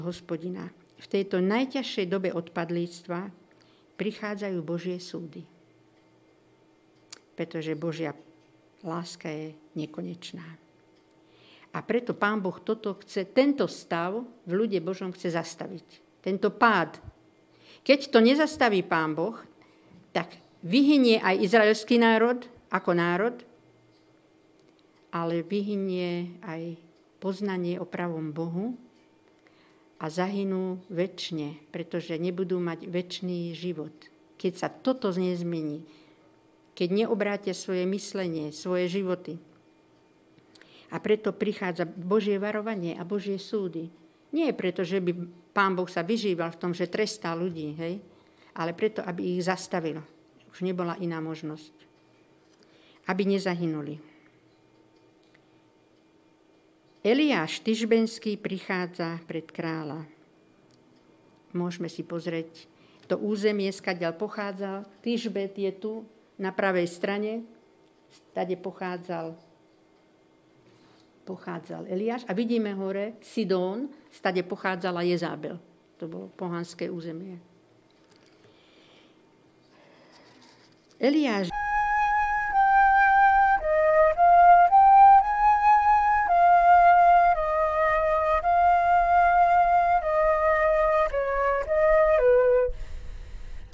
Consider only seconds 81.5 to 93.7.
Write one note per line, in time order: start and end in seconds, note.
81.50 82.52 G#5
82.52 83.59 G5
83.60 84.13 D#5
84.15 84.69 F5
84.69 85.20 G5
85.20 86.27 G#5
86.28 87.34 F5
87.34 88.41 D#5
88.42 90.01 F5
90.01 91.08 D#5
91.11 91.64 C#5
91.66 92.18 D#5
92.18 92.72 B4